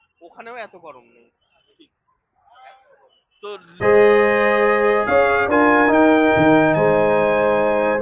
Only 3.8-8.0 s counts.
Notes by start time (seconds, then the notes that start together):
3.80 G#3 G#4 C5 D#5
5.06 C#4 C#5 F5
5.47 D4 F4 A#4 G#5
5.87 D#4 G5
6.36 D#3
6.73 G#3 C5 G#5